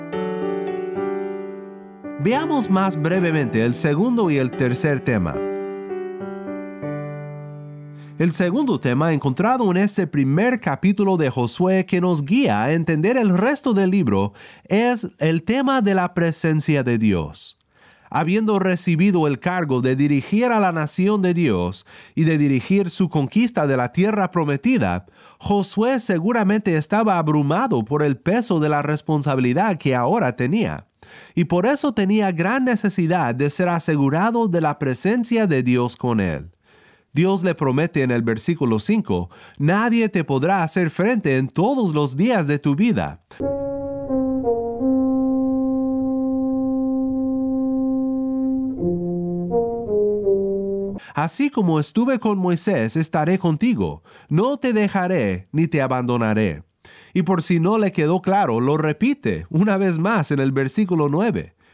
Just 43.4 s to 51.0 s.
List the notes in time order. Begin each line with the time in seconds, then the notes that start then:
43.40 C#4
44.08 C4
44.43 A#3
44.79 C4
48.80 F3
49.50 A#3
49.86 G#3
50.22 G3